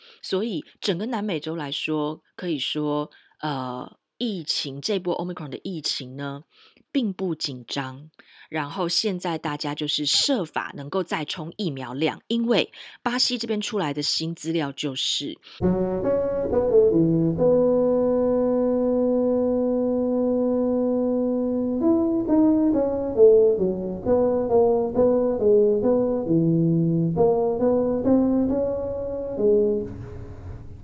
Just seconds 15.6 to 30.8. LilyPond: \new Staff \with { instrumentName = "tuba" } { \time 4/4 \tempo 4 = 135 fis4 cis'4 b8 a8 e4 | b1~ | b1~ | b2 e'4 dis'4 |
cis'4 a4 fis4 b4 | ais4 b4 gis4 b4 | e2 ais4 b4 | c'4 cis'2 gis4 | }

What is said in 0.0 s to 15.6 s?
所以整个南美洲来说，可以说，呃。疫情这波 Omicron 的疫情呢，并不紧张。然后现在大家就是设法能够再冲疫苗量，因为巴西这边出来的新资料就是